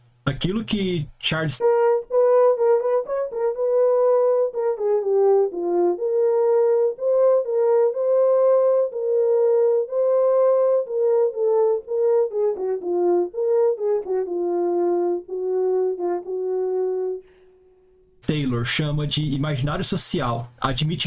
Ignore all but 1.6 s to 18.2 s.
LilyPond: \new Staff \with { instrumentName = "horn" } { \time 4/4 \tempo 4 = 123 ais'4 b'4 ais'8 b'8 cis''8 ais'8 | b'2 ais'8 gis'8 g'4 | f'4 ais'2 c''4 | ais'4 c''2 ais'4~ |
ais'4 c''2 ais'4 | a'4 ais'4 gis'8 fis'8 f'4 | ais'4 gis'8 fis'8 f'2 | fis'4. f'8 fis'2 | }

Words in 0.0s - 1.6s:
Aquilo que Charles